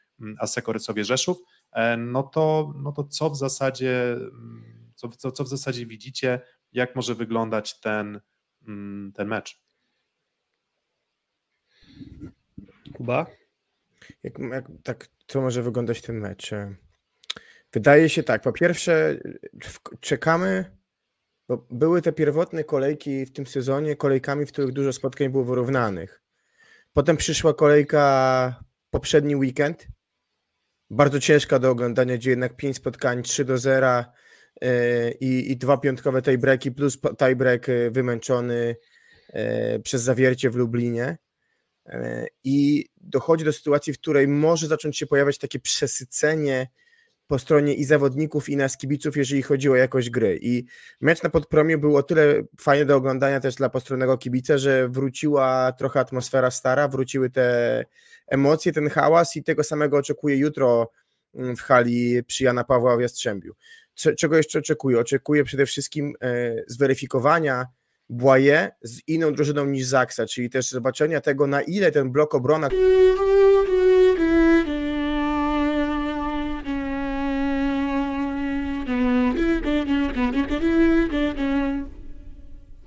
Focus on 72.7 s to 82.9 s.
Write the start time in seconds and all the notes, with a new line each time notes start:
72.70 F#4
73.16 G4
73.66 F#4
74.17 E4
74.65 D4
76.64 C#4
78.86 B3
79.36 E4
79.64 D4
79.86 C#4
80.15 B3
80.33 C#4
80.49 D4
80.60 E4
81.10 D4
81.36 C#4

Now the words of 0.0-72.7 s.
mm, Asekorysowie Rzeszów, e, no to, no to co w zasadzie mm, co, co, co w zasadzie widzicie, jak może wyglądać ten, mm, ten mecz? Kuba? Jak, jak, tak, co może wyglądać ten mecz? Wydaje się tak, po pierwsze czekamy bo były te pierwotne kolejki w tym sezonie kolejkami, w których dużo spotkań było wyrównanych. Potem przyszła kolejka poprzedni weekend, bardzo ciężka do oglądania, gdzie jednak 5 spotkań, 3 do 0 yy, i, i dwa piątkowe tiebreaki plus tiebreak e, wymęczony yy, przez zawiercie w Lublinie. I dochodzi do sytuacji, w której może zacząć się pojawiać takie przesycenie po stronie i zawodników, i nas kibiców, jeżeli chodzi o jakość gry. I mecz na Podpromiu był o tyle fajny do oglądania też dla postronnego kibica, że wróciła trochę atmosfera stara, wróciły te emocje, ten hałas i tego samego oczekuję jutro mm, w hali przy Jana Pawła w Jastrzębiu. Czego jeszcze oczekuję? Oczekuję przede wszystkim e, zweryfikowania Błaje z inną drużyną niż Zaksa, czyli też zobaczenia tego, na ile ten blok obrona,